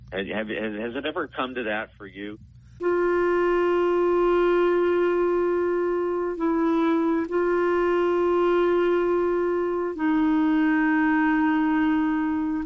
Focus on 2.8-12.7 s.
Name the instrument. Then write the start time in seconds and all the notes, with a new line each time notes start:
clarinet
2.80 F4
6.37 E4
7.28 F4
9.95 D#4